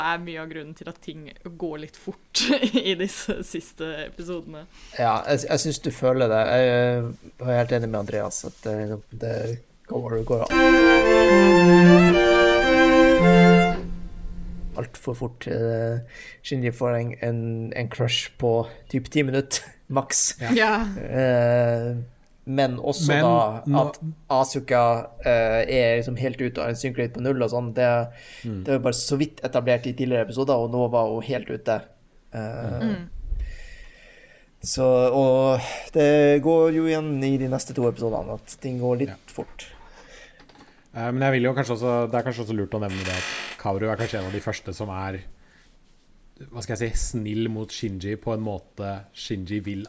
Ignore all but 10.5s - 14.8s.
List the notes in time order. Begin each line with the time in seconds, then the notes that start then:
10.50 C4 E4 C5 G5
10.77 A#3
11.01 A3 F4 A5
11.29 G3
11.54 F3
11.85 D5
11.98 E5
12.11 A#3 D5 G5
12.62 C4 E4 C5
13.18 F3 A4 F5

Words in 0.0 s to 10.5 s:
er mye av grunnen til at ting går litt fort i disse siste episodene. Ja, jeg, jeg syns du føler det. Jeg er helt enig med Andreas at det, det går, går